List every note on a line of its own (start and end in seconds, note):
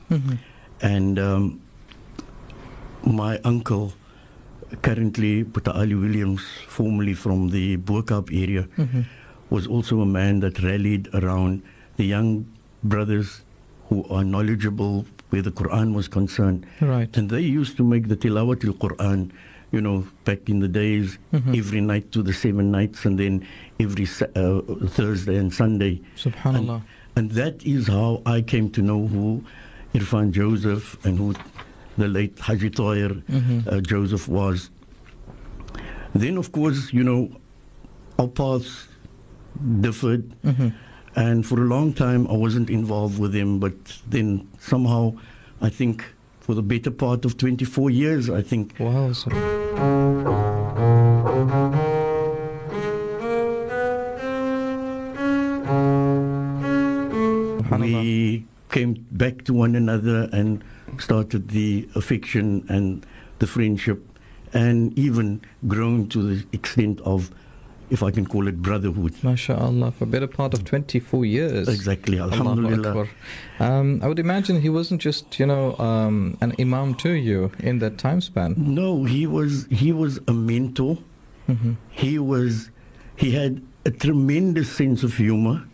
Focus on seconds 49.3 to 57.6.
49.32 49.78 G#3
49.78 50.26 C#3
50.28 50.77 G#2
50.77 51.26 A#2
51.29 51.49 C3
51.49 51.73 C#3
51.73 52.71 D#3
52.72 53.20 G#3
53.20 53.68 A#3
53.68 54.17 B3
54.17 55.14 C4
55.15 55.63 C#4
55.65 56.61 C#3
56.61 57.10 C#4
57.11 57.59 A3